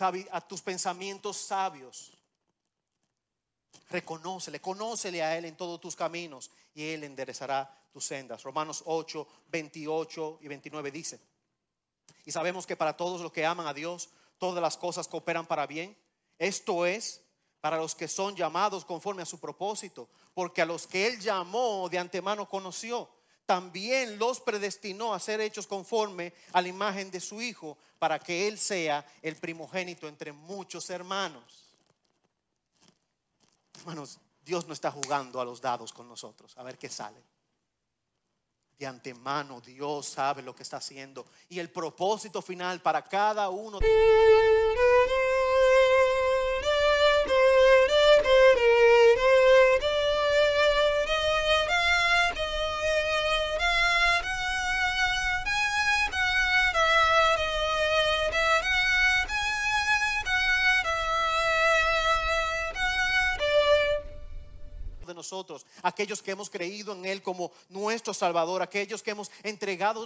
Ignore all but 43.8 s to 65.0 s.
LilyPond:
\new Staff \with { instrumentName = "violin" } { \time 4/4 \tempo 4 = 95 a'4. b'8 c''2~ | c''8 d''4 c''4 d''8 c''8 ais'8~ | ais'8 c''4 d''2 dis''8~ | dis''8 f''4 dis''2 f''8~ |
f''8 fis''2 gis''4 fis''8~ | fis''8 e''4 dis''4. e''8 fis''8~ | fis''8 gis''4. fis''4 e''4~ | e''2 fis''4 d''4 | }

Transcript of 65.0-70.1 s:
de nosotros, aquellos que hemos creído en Él como nuestro Salvador, aquellos que hemos entregado